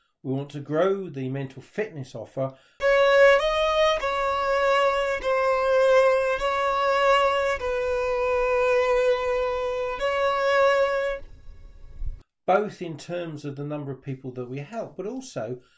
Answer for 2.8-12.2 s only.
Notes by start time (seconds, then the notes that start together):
2.80 C#5
3.39 D#5
4.00 C#5
5.22 C5
6.39 C#5
7.59 B4
9.99 C#5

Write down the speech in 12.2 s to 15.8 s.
both in terms of the number of people that we help, but also